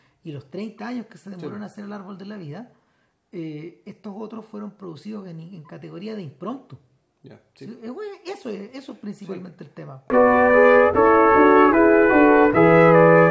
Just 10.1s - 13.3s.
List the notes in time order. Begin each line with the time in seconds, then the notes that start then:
10.10 B3 F#4 B4 D5
10.53 G#4
10.92 C#4 E4 A4 C#5
11.32 D4 F#4
11.71 E4 G#4 B4
12.09 D4 F#4 A4
12.53 E3 G#4 B4 E5
12.93 D5